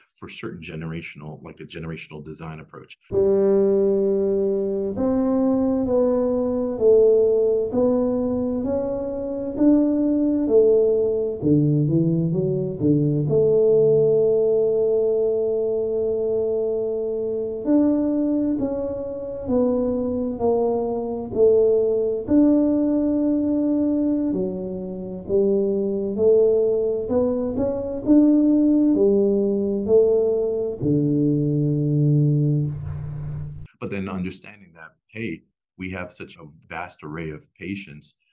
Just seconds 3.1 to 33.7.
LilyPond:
\new Staff \with { instrumentName = "tuba" } { \time 4/4 \tempo 4 = 65 g2 c'4 b4 | a4 b4 cis'4 d'4 | a4 d8 e8 fis8 d8 a4~ | a2.~ a8. d'16~ |
d'8. cis'4 b4 ais4 a16~ | a8. d'2~ d'16 fis4 | g4 a4 b8 cis'8 d'4 | g4 a4 d2 | }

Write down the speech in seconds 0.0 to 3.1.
for certain generational, like a generational design approach.